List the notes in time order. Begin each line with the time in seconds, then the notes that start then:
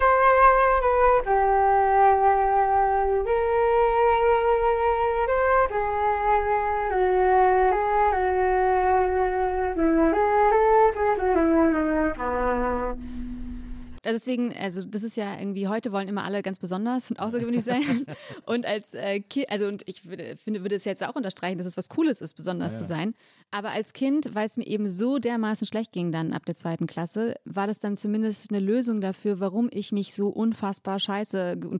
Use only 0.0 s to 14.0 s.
0.00 C5
0.81 B4
1.25 G4
3.25 A#4
5.27 C5
5.69 G#4
6.90 F#4
7.71 G#4
8.12 F#4
9.75 E4
10.12 G#4
10.51 A4
10.95 G#4
11.17 F#4
11.35 E4
11.73 D#4
12.17 B3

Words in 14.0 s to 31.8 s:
Deswegen, also das ist ja irgendwie, heute wollen immer alle ganz besonders und außergewöhnlich sein. und als äh, Kind, also und ich würde, finde, würde es jetzt auch unterstreichen, dass es was Cooles ist, besonders Ja, zu sein. Aber als Kind, weil es mir eben so dermaßen schlecht ging dann ab der zweiten Klasse, war das dann zumindest eine Lösung dafür, warum ich mich so unfassbar scheiße und